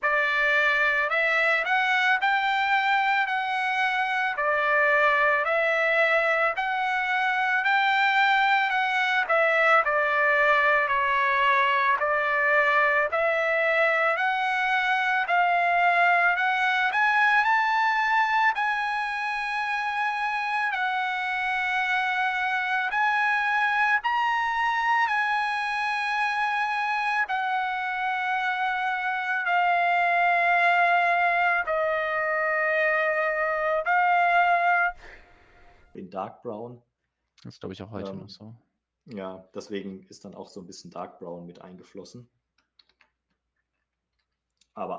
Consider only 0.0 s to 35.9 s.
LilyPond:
\new Staff \with { instrumentName = "trumpet" } { \time 4/4 \tempo 4 = 55 d''4 e''8 fis''8 g''4 fis''4 | d''4 e''4 fis''4 g''4 | fis''8 e''8 d''4 cis''4 d''4 | e''4 fis''4 f''4 fis''8 gis''8 |
a''4 gis''2 fis''4~ | fis''4 gis''4 ais''4 gis''4~ | gis''4 fis''2 f''4~ | f''4 dis''2 f''4 | }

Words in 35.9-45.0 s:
in Dark Brown. Das glaube ich, auch heute ähm, noch so. Ja, deswegen ist dann auch so ein bisschen Dark Brown mit eingeflossen. Aber